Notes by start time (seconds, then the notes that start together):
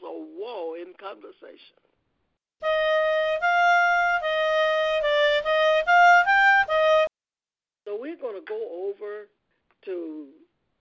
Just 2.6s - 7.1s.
2.62 D#5
3.40 F5
4.21 D#5
5.02 D5
5.43 D#5
5.86 F5
6.25 G5
6.67 D#5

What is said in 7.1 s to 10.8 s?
So we're going to go over to